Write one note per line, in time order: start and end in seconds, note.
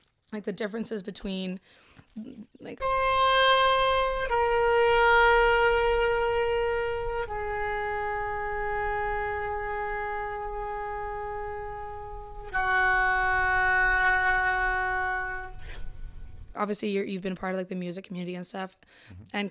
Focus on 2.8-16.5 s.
2.80 4.29 C5
4.29 7.27 A#4
7.27 12.52 G#4
12.52 15.52 F#4